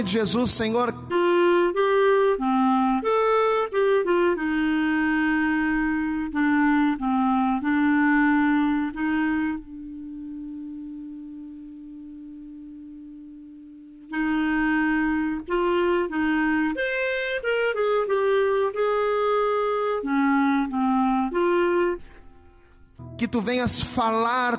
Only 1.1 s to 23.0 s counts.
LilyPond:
\new Staff \with { instrumentName = "clarinet" } { \time 4/4 \tempo 4 = 92 f'4 g'4 c'4 a'4 | g'8 f'8 dis'2. | d'4 c'4 d'2 | dis'4 d'2.~ |
d'1 | dis'2 f'4 dis'4 | c''4 ais'8 gis'8 g'4 gis'4~ | gis'4 cis'4 c'4 f'4 | }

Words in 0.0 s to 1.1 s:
de Jesus, Senhor,